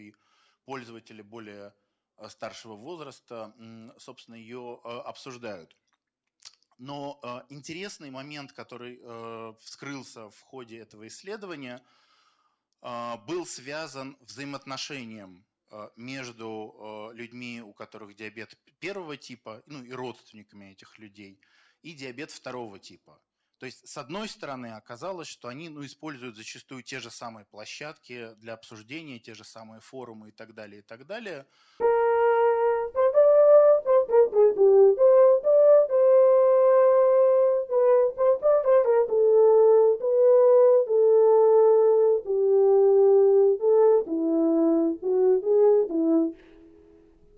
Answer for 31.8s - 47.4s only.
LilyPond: \new Staff \with { instrumentName = "horn" } { \time 4/4 \tempo 4 = 132 ais'2~ ais'8 c''8 d''4~ | d''8 c''8 ais'8 gis'8 g'4 c''4 | d''4 c''2.~ | c''4 b'4 c''8 d''8 c''8 ais'8 |
a'2 b'2 | a'2. g'4~ | g'2 a'4 e'4~ | e'4 fis'4 gis'4 e'4 | }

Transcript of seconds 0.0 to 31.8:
и пользователи более старшего возраста, собственно, ее обсуждают. Но э, интересный момент, который э, вскрылся в ходе этого исследования, э, был связан взаимоотношением э, между э, людьми, у которых диабет первого типа, ну и родственниками этих людей, и диабет второго типа. То есть, с одной стороны, оказалось, что они ну, используют зачастую те же самые площадки для обсуждения, те же самые форумы и так далее, и так далее,